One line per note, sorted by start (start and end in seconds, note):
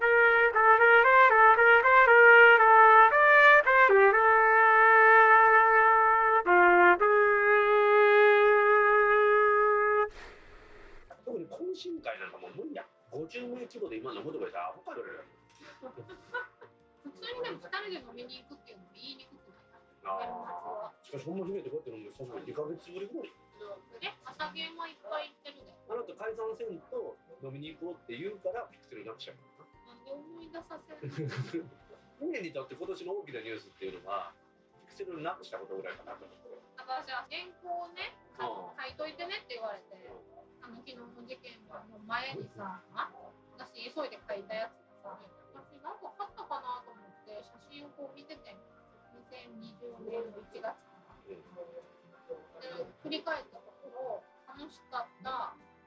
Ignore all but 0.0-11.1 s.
0.00 0.52 A#4
0.54 0.79 A4
0.79 1.04 A#4
1.04 1.30 C5
1.30 1.56 A4
1.56 1.82 A#4
1.83 2.07 C5
2.07 2.58 A#4
2.58 3.10 A4
3.11 3.62 D5
3.66 3.89 C5
3.89 4.12 G4
4.12 6.45 A4
6.46 6.97 F4
7.00 10.10 G#4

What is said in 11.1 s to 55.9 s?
特に懇親会なんかもう無理や。50名規模で今飲むとかじゃアホかよ 普通にでも2人で飲みに行くっていうのも言いにくく あしかしほんま姫ってこうやって飲むの久しぶり2ヶ月ぶりぐらい。え朝ゲームはいっぱい行ってるであなた解散せんと飲みに行こうって言うからピクセルなくしちゃうな。んで思い出させる姫 にとって今年の大きなニュースっていうのはピクセルなくしたことぐらいかなと思って。私は原稿をねうん書いといてねって言われてあの昨日の事件の前にさ私急いで書いたやつがさ私なんか買ったかなと思って写真をこう見てて 2020年の1月かなで振り返ったところ楽しかった